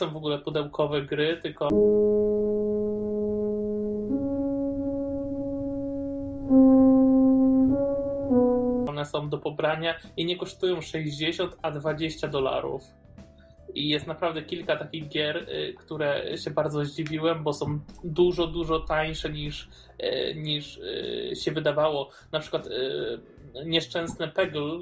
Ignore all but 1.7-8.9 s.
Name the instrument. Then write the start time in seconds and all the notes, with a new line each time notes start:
tuba
1.70 G#3
4.08 C#4
6.48 C4
7.68 C#4
8.29 B3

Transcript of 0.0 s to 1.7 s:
są w ogóle pudełkowe gry, tylko